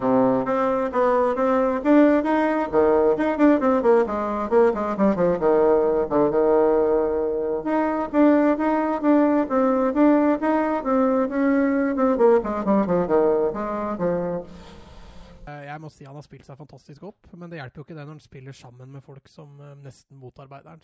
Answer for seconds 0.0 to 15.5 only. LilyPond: \new Staff \with { instrumentName = "bassoon" } { \time 4/4 \tempo 4 = 133 c4 c'4 b4 c'4 | d'4 dis'4 dis4 dis'8 d'8 | c'8 ais8 gis4 ais8 gis8 g8 f8 | dis4. d8 dis2~ |
dis4 dis'4 d'4 dis'4 | d'4 c'4 d'4 dis'4 | c'4 cis'4. c'8 ais8 gis8 | g8 f8 dis4 gis4 f4 | }